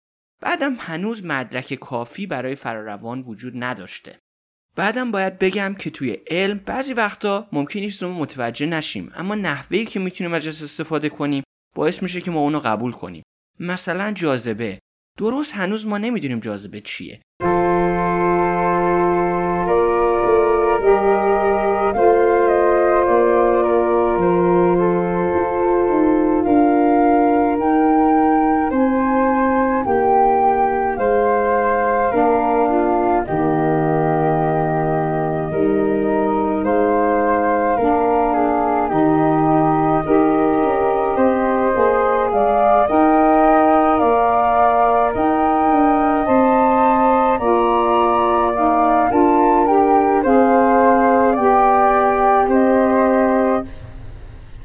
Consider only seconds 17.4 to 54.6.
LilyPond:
<<
  \new Staff \with { instrumentName = "flute" } { \time 4/4 \tempo 4 = 53 c''2 d''4 dis''4 | f''8 dis''8 d''4 c''2 | f''4 g''4 gis''4 g''4 | f''2 dis''2~ |
dis''4 f''2 dis''4~ | dis''2 f''8 g''4 f''8~ | f''8 g''4 a''4 ais''4 f''8 | a''8 g''8 f''4 g''4 dis''4 | }
  \new Staff \with { instrumentName = "flute" } { \time 4/4 a'2 ais'2 | c''4. ais'4 a'4. | ais'2 c''4 g'4 | c''4 ais'8 f'8 g'2 |
ais'4 c''4 ais'8 gis'8 g'4 | ais'4 c''4 d''8 dis''4 d''8~ | d''8 dis''2 d''4. | ais'4 c''4 d''4 c''4 | }
  \new Staff \with { instrumentName = "saxophone" } { \time 4/4 f'2. g'4 | f'1~ | f'4 dis'2.~ | dis'4 d'4 ais2 |
dis'2 d'4 dis'4 | g'4. gis'4 ais'4.~ | ais'4. c''4 f'4 dis'8 | f'8 g'8 gis'4 g'2 | }
  \new Staff \with { instrumentName = "tuba" } { \time 4/4 f2 ais8 a8 g4 | a4 ais4 f4 f'8 dis'8 | d'4 dis'4 c'4 ais4 | gis4 ais4 dis2 |
g4 gis4 ais4 dis4 | dis'8 cis'8 c'8 ais8 gis8 dis'4 ais8~ | ais8 dis'8 d'8 c'4 ais4. | d'4 c'4 b4 c'4 | }
>>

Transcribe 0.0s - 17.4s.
بعدم هنوز مدرک کافی برای فراروان وجود نداشته. بعدم باید بگم که توی علم بعضی وقتا ممکن نیست متوجه نشیم اما نحوهی که می‌تونیم ازش استفاده کنیم باعث میشه که ما اونو قبول کنیم. مثلا جاذبه. درست هنوز ما نمی‌دونیم جاذبه چیه